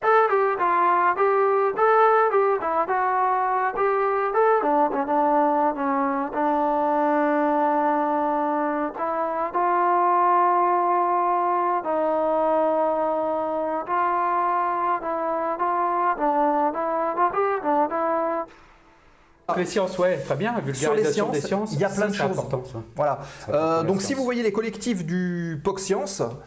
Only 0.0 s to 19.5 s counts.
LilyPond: \new Staff \with { instrumentName = "trombone" } { \time 4/4 \tempo 4 = 104 a'8 g'8 f'4 g'4 a'4 | g'8 e'8 fis'4. g'4 a'8 | d'8 cis'16 d'4~ d'16 cis'4 d'4~ | d'2.~ d'8 e'8~ |
e'8 f'2.~ f'8~ | f'8 dis'2.~ dis'8 | f'2 e'4 f'4 | d'4 e'8. f'16 g'8 d'8 e'4 | }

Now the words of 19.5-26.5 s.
Donc les sciences, ouais, très bien. Sur les sciences, il y a plein de choses. Important, voilà. Euh, donc si vous voyez les collectifs du POC Science,